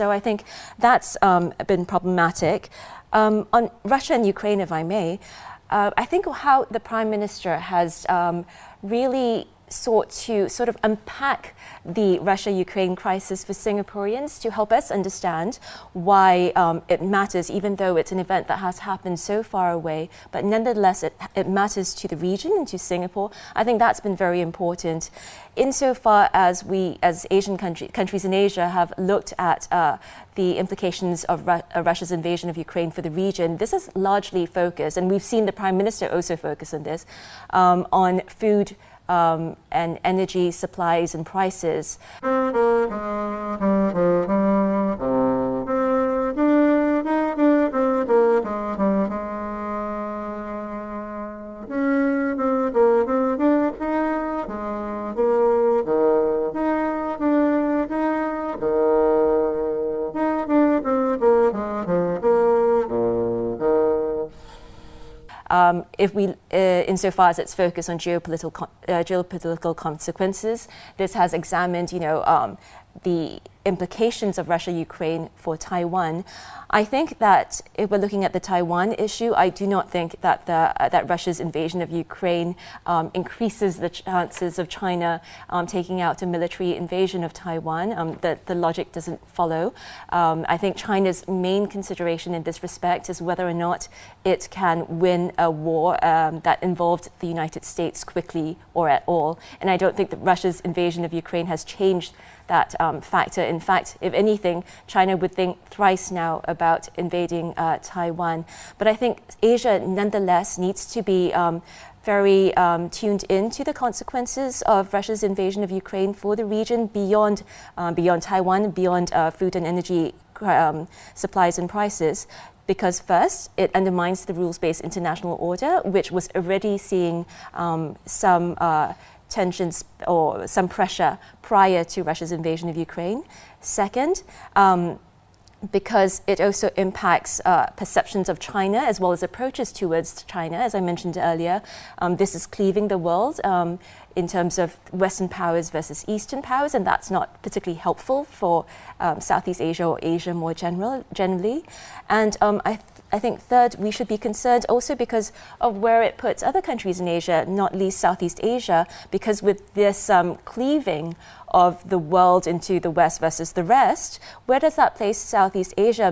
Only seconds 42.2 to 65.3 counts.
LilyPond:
\new Staff \with { instrumentName = "bassoon" } { \time 4/4 \tempo 4 = 87 c'8 ais8 gis4 g8 f8 g4 | c4 c'4 d'4 dis'8 d'8 | c'8 ais8 gis8 g8 gis2~ | gis4.~ gis16 cis'4 c'8 ais8 c'16~ |
c'16 d'8 dis'4 gis4 ais4 dis16~ | dis8. dis'4 d'4 dis'4 dis16~ | dis2 dis'8 d'8 c'8 ais8 | gis8 f8 ais4 ais,4 dis4 | }